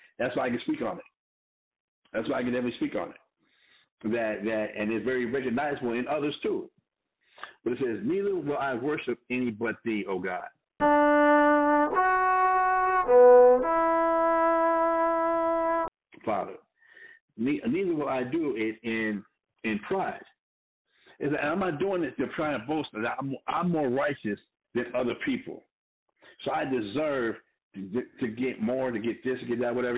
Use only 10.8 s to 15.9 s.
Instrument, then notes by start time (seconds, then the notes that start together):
trombone
10.80 D4
11.95 F#4
13.06 B3
13.61 E4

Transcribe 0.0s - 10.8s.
that's why I can speak on it. That's why I can definitely speak on it. That that and it's very recognizable in others too. But it says, neither will I worship any but thee, O God,